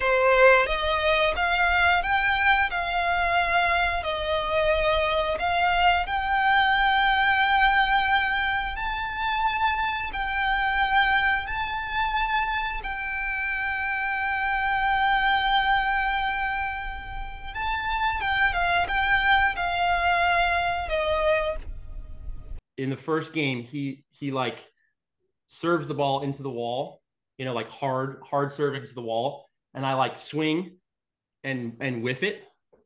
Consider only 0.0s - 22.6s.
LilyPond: \new Staff \with { instrumentName = "violin" } { \time 4/4 \tempo 4 = 89 c''4 dis''4 f''4 g''4 | f''2 dis''2 | f''4 g''2.~ | g''4 a''2 g''4~ |
g''4 a''2 g''4~ | g''1~ | g''2 a''4 g''8 f''8 | g''4 f''2 dis''4 | }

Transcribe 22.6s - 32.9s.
in the first game, he he like serves the ball into the wall, you know, like hard hard serve into the wall, and I like swing and and whiff it,